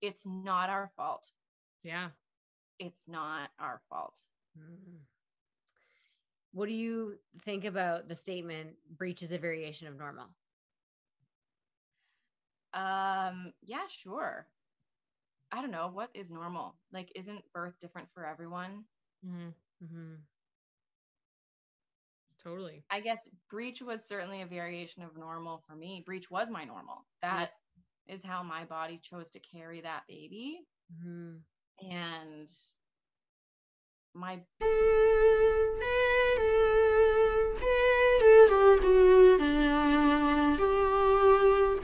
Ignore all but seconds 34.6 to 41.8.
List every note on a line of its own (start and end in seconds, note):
34.61 35.81 A4
35.81 36.37 B4
36.37 37.57 A4
37.61 38.20 B4
38.20 38.48 A4
38.48 38.78 G4
38.82 39.38 F#4
39.38 40.58 D4
40.58 41.78 G4